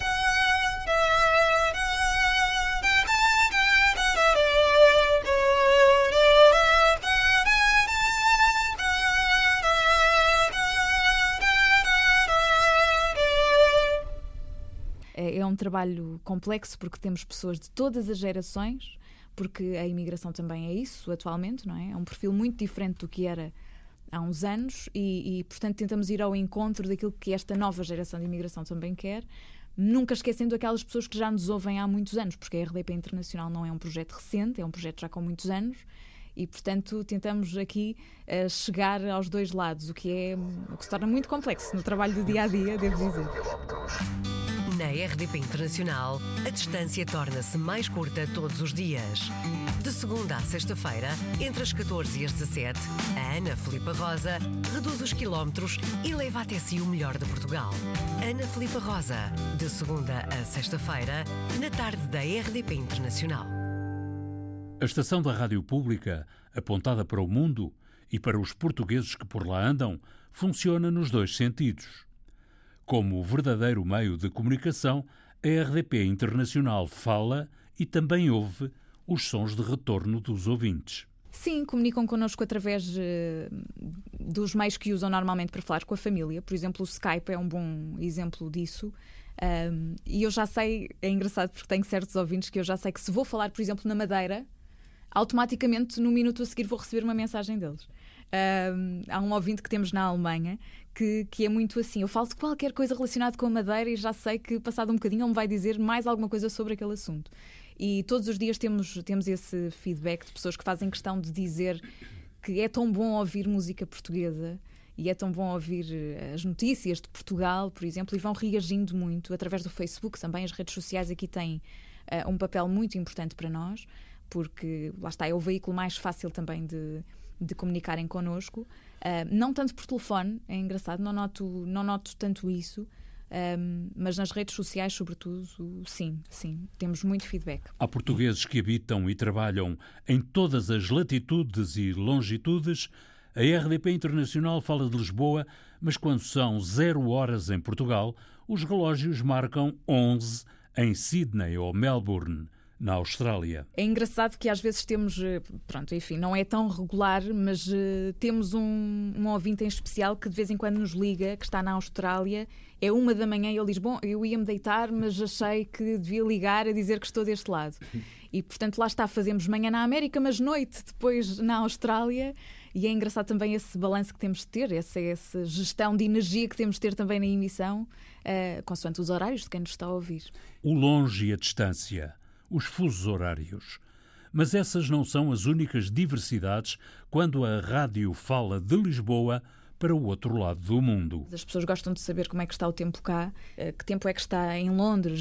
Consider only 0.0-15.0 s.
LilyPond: \new Staff \with { instrumentName = "violin" } { \time 4/4 \tempo 4 = 137 fis''2 e''2 | fis''2~ fis''8 g''8 a''4 | g''4 fis''8 e''8 d''2 | cis''2 d''4 e''4 |
fis''4 gis''4 a''2 | fis''2 e''2 | fis''2 g''4 fis''4 | e''2 d''2 | }